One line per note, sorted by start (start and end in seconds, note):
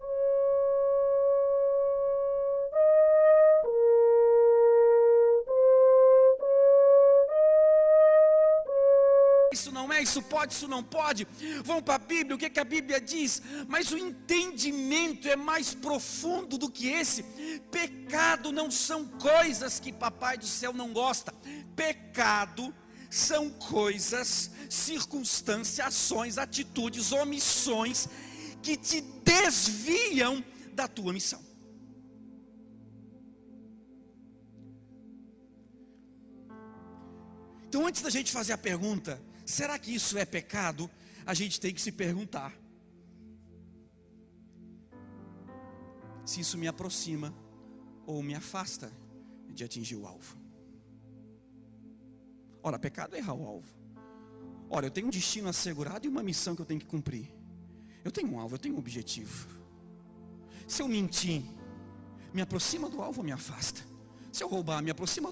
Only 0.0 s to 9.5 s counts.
0.00 2.72 C#5
2.72 3.63 D#5
3.64 5.46 A#4
5.47 6.38 C5
6.39 7.28 C#5
7.28 8.64 D#5
8.66 9.52 C#5